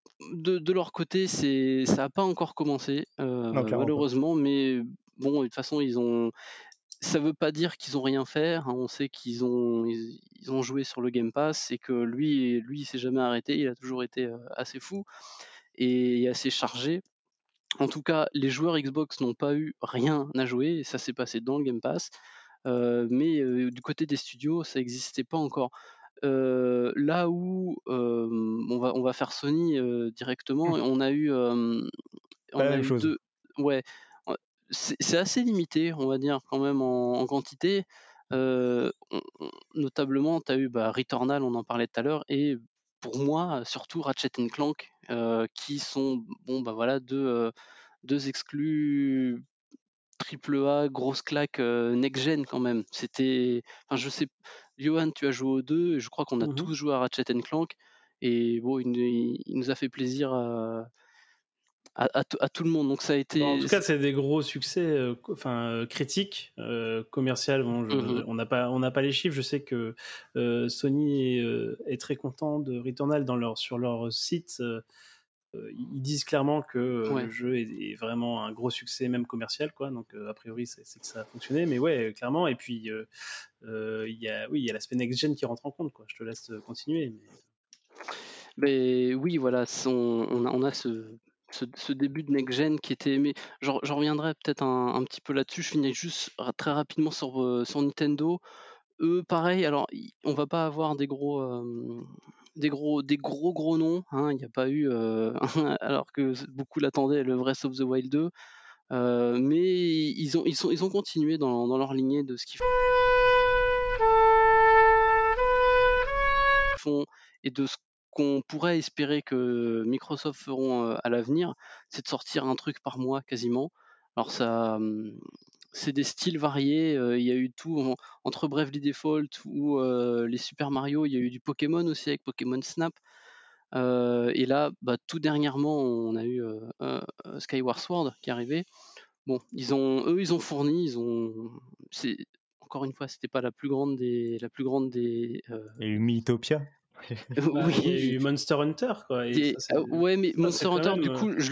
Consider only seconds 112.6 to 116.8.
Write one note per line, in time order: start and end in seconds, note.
112.60 113.99 B4
113.99 115.37 A4
115.37 116.06 B4
116.06 116.75 C#5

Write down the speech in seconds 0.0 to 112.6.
de, leur côté, c'est ça n'a pas encore commencé, euh, malheureusement, mais bon, de toute façon, ils ont. ça veut pas dire qu'ils ont rien fait. hein. On sait qu'ils ont, ils, ils ont joué sur le Game Pass et que lui, lui, il s'est jamais arrêté. Il a toujours été euh, assez fou et assez chargé. En tout cas, les joueurs Xbox n'ont pas eu rien à jouer. Et ça s'est passé dans le Game Pass. Euh, mais euh, du côté des studios, ça n'existait pas encore. Euh, là où euh, on, va, on va faire Sony euh, directement, on a eu, euh, on a même eu chose. deux. Ouais, c'est assez limité, on va dire, quand même en, en quantité. On- on- notablement, tu as eu bah, Returnal, on en parlait tout à l'heure, et pour moi, surtout Ratchet Clank, qui sont bon, bah voilà, deux, deux exclus triple A, grosse claque euh, next-gen quand même. C'était. Enfin, je sais. Johan, tu as joué aux deux, et je crois qu'on a Mhm. tous joué à Ratchet Clank. Et bon, il, nous- il nous a fait plaisir à, à, à t- à tout le monde. Donc ça a été. Bon, en tout cas, c'est des gros succès, euh, enfin euh, critiques, euh, commercial. Bon, je- Mhm. on n'a pas, on n'a pas les chiffres. Je sais que euh, Sony est, est très content de Returnal dans leur, sur leur site. Euh, ils disent clairement que euh, Ouais. le jeu est, est vraiment un gros succès, même commercial, quoi. Donc euh, a priori, c'est que ça a fonctionné. Mais ouais, clairement. Et puis il y a, oui, il y a l'aspect next gen qui rentre en compte, quoi. Je te laisse continuer. mais- Mais oui, voilà, son- on, a, on a ce, ce, ce début de next-gen qui était aimé. J'en reviendrai peut-être un, un petit peu là-dessus. Je finis juste très rapidement sur, euh, sur Nintendo. Eux, pareil, alors on va pas avoir des gros, euh, des gros, des gros gros noms. hein, Il n'y a pas eu, euh, alors que beaucoup l'attendaient, le Breath of the Wild 2. Euh, mais ils ont, ils, ils ont continué dans, dans leur lignée de ce qu'ils